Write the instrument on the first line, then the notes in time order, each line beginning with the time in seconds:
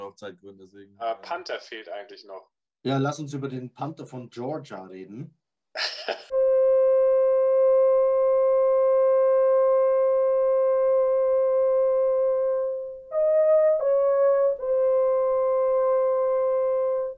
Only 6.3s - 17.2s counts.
horn
6.30 C5
13.11 D#5
13.80 C#5
14.58 C5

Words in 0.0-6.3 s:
auf Zeitgründen. Deswegen, äh, Panther fehlt eigentlich noch. Ja, lass uns über den Panther von Georgia reden.